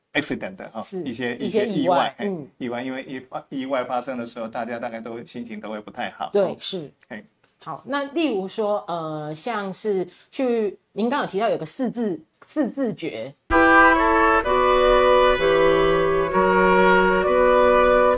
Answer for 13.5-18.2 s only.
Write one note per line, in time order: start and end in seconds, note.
13.50 14.43 E4
13.50 13.95 G4
13.50 13.94 B4
13.94 14.43 A4
13.94 14.41 C#5
14.43 15.37 B3
14.43 15.38 F#4
14.43 16.31 B4
14.43 15.37 D5
15.38 16.32 E3
15.38 16.28 G4
15.38 17.21 C#5
16.28 17.26 F#3
16.28 18.16 F#4
16.28 17.25 A#4
17.21 18.17 B3
17.21 18.17 B4
17.21 18.15 D5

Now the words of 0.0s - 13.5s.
Accident 的哈，一些一些意外，嗯，意外，因为意发意外发生的时候，大家大概都心情都会不太好。对，是，哎，好，那例如说，呃，像是去，您刚有提到有个四字四字诀